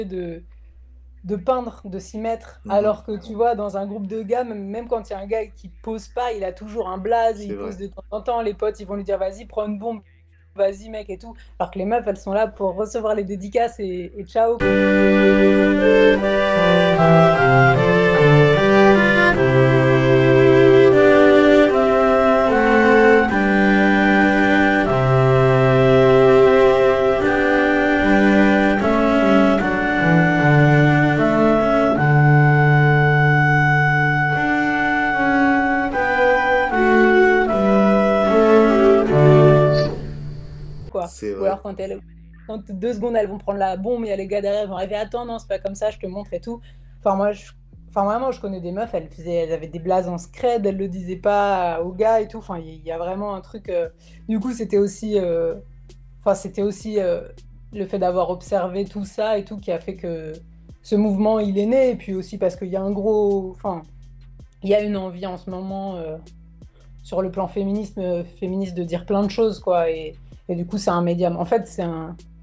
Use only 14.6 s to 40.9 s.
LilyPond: <<
  \new Staff \with { instrumentName = "clarinet" } { \time 4/4 \tempo 4 = 76 b'4. c''8 d''4 e''8 f''8 | d''2 c''2 | d''4 e''4 fis''4 g''4~ | g''4 e''2. |
g''2 e''4 fis''4~ | fis''4 e''4 fis''2~ | fis''2. g''4 | fis''4 e''2 d''4 | }
  \new Staff \with { instrumentName = "viola" } { \time 4/4 g'4. a'8 b'4 c''4~ | c''4 b'4 g'2~ | g'2 a'4 b'4~ | b'4 g'2.~ |
g'4 b'4 a'2~ | a'1~ | a'2. b'4 | fis'4 b'4 a'8 g'8 fis'4 | }
  \new Staff \with { instrumentName = "cello" } { \time 4/4 d'2 g'2 | a'4 g'8 f'8 e'2 | d'4 c'2 d'4~ | d'4 c'2. |
d'2 cis'4 d'4~ | d'4. cis'8 d'2~ | d'1~ | d'2 cis'4 a4 | }
  \new Staff \with { instrumentName = "double bass" } { \time 4/4 g2~ g8 f8 e8 c8 | f8 d8 g4 c2 | b4 c'4 a4 g4~ | g4 c2 c'4 |
b4 g4 a8 g8 fis8 e8 | d4 a4 d2~ | d4 d'4 cis'4 b4 | a4 g4 a4 d4 | }
>>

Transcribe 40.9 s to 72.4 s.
quoi. Ou vrai. alors quand elles, quand deux secondes elles vont prendre la bombe, il y a les gars derrière, ils vont arriver, attends non c'est pas comme ça, je te montre et tout. Enfin moi, je, enfin vraiment je connais des meufs, elles faisaient, elles avaient des blazes en scred, elles le disaient pas aux gars et tout. Enfin il y, il y a vraiment un truc. euh, Du coup c'était aussi, euh, enfin c'était aussi euh, le fait d'avoir observé tout ça et tout qui a fait que ce mouvement il est né. Et puis aussi parce qu'il y a un gros, enfin il y a une envie en ce moment euh, sur le plan féminisme, euh, féministe de dire plein de choses quoi. Et, et du coup c'est un médium. En fait c'est un,